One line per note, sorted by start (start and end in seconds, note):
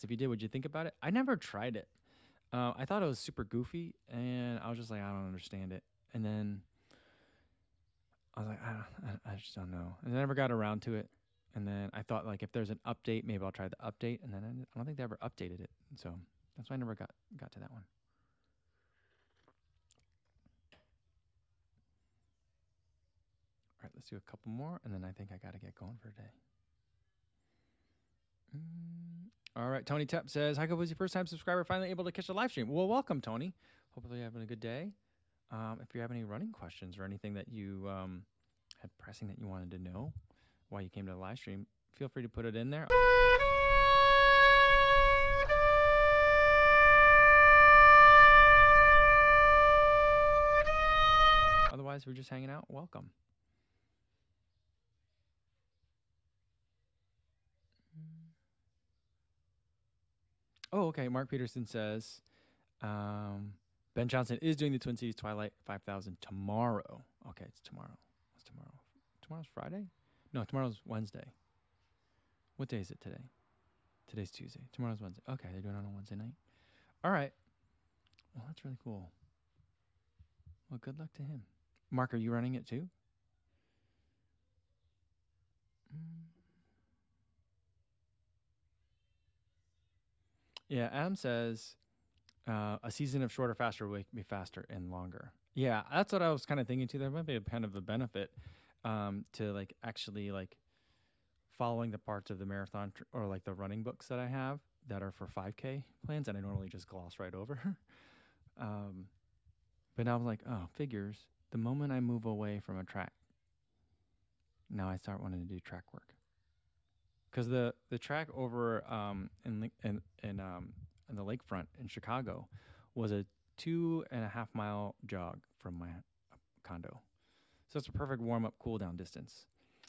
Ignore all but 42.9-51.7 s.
42.90 43.38 B4
43.38 45.45 C#5
45.48 50.64 D5
50.64 51.68 D#5